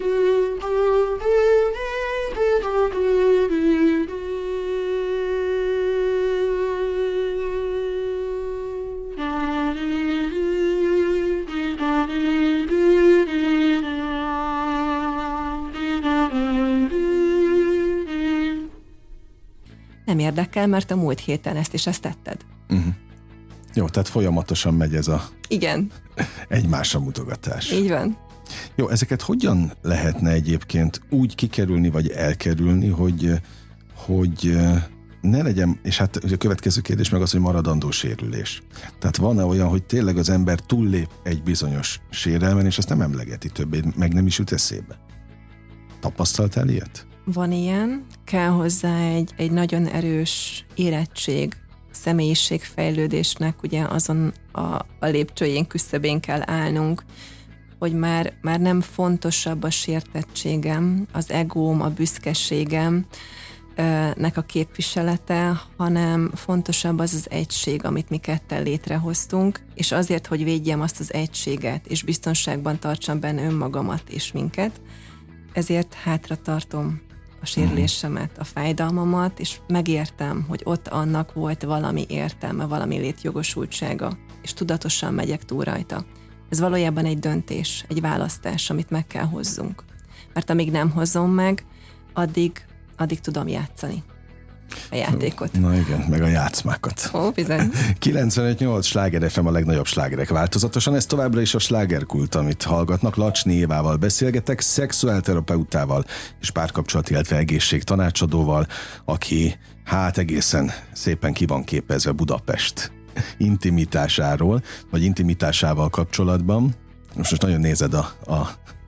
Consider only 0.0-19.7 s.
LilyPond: \new Staff \with { instrumentName = "viola" } { \time 4/4 \tempo 4 = 103 fis'4 g'4 a'4 b'4 | a'8 g'8 fis'4 e'4 fis'4~ | fis'1~ | fis'2.~ fis'8. d'16~ |
d'8. dis'4 f'2 dis'16~ | dis'16 d'8 dis'4 f'4 dis'4 d'16~ | d'2. dis'8 d'8 | c'4 f'2 dis'4 | }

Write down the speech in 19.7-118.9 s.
Nem érdekel, mert a múlt héten ezt is ezt tetted. Uh-huh. Jó, tehát folyamatosan megy ez a... Igen. Egymásra mutogatás. Így van. Jó, ezeket hogyan lehetne egyébként úgy kikerülni, vagy elkerülni, hogy, hogy ne legyen, és hát a következő kérdés meg az, hogy maradandó sérülés. Tehát van-e olyan, hogy tényleg az ember túllép egy bizonyos sérelmen, és azt nem emlegeti többé, meg nem is jut eszébe? Tapasztaltál ilyet? Van ilyen, kell hozzá egy, egy nagyon erős érettség, személyiségfejlődésnek ugye azon a, a lépcsőjén küszöbén kell állnunk, hogy már, már nem fontosabb a sértettségem, az egóm, a büszkeségem, nek a képviselete, hanem fontosabb az az egység, amit mi ketten létrehoztunk, és azért, hogy védjem azt az egységet, és biztonságban tartsam benne önmagamat és minket, ezért hátra tartom a sérülésemet, a fájdalmamat, és megértem, hogy ott annak volt valami értelme, valami létjogosultsága, és tudatosan megyek túl rajta. Ez valójában egy döntés, egy választás, amit meg kell hozzunk. Mert amíg nem hozom meg, addig addig tudom játszani a játékot. Na igen, meg a játszmákat. Ó, bizony. 95-8 sláger FM a legnagyobb slágerek változatosan. Ez továbbra is a slágerkult, amit hallgatnak. Lacsni Évával beszélgetek, szexuálterapeutával és párkapcsolat, illetve egészség tanácsadóval, aki hát egészen szépen ki van képezve Budapest intimitásáról, vagy intimitásával kapcsolatban. Most, most nagyon nézed a, a